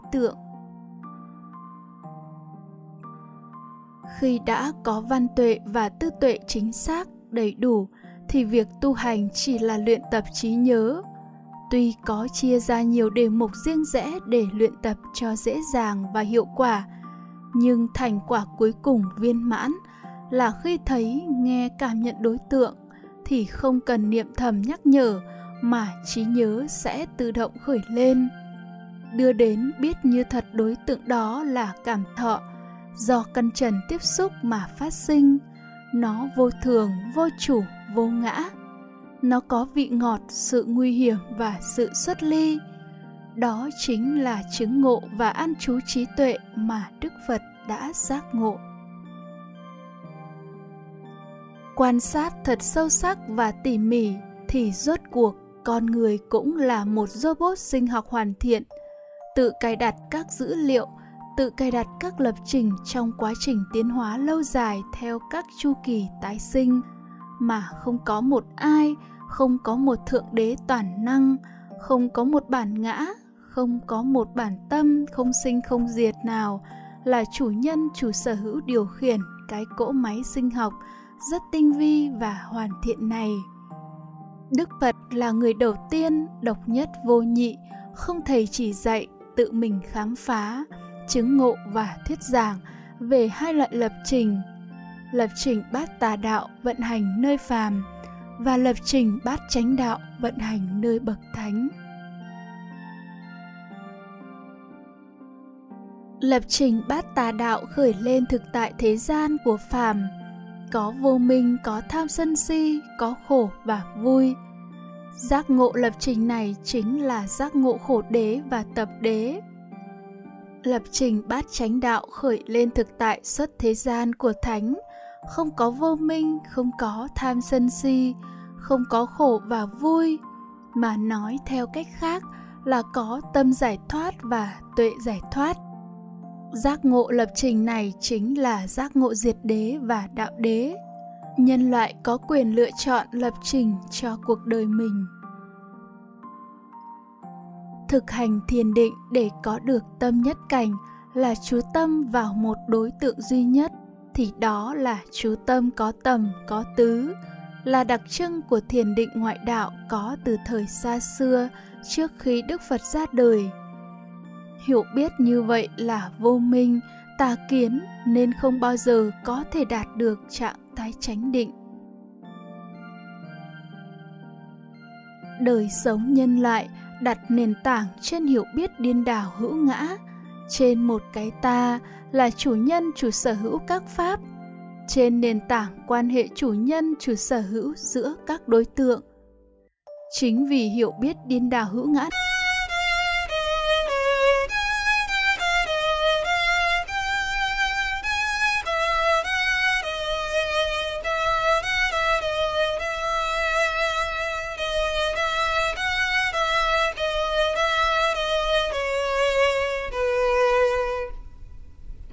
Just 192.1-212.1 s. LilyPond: \new Staff \with { instrumentName = "violin" } { \time 4/4 \tempo 4 = 101 fis''4 f''4 dis''4 cis''4 | gis''4 g''8 f''8 dis''4 f''4 | g''2 gis''4 e''4 | fis''4 dis''2 e''4 |
fis''8 e''8 dis''4 e''2~ | e''4 dis''4 e''4 fis''4 | e''4 dis''4 e''4 dis''4 | cis''2 b'2 | }